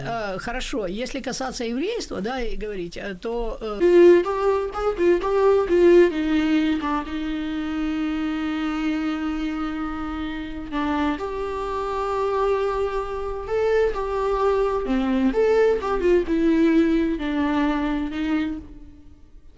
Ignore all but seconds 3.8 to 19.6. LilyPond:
\new Staff \with { instrumentName = "viola" } { \time 4/4 \tempo 4 = 130 f'4 g'4 gis'8 f'8 g'4 | f'4 dis'4. d'8 dis'4~ | dis'1~ | dis'2. d'4 |
g'1~ | g'4 a'4 g'2 | c'4 a'4 g'8 f'8 e'4~ | e'4 d'2 dis'4 | }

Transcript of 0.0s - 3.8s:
э, хорошо, если касаться еврейства, да, и говорить, то